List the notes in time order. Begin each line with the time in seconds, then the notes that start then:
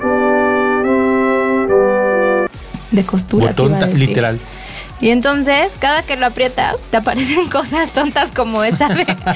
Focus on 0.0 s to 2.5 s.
0.00 B3 D4 G4 D5
0.83 C4 E5
1.67 G3 B3 D5
2.10 F4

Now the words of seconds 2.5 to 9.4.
de costura te botón iba a ta- decir. literal. y entonces cada que lo aprietas te aparecen cosas tontas como esa de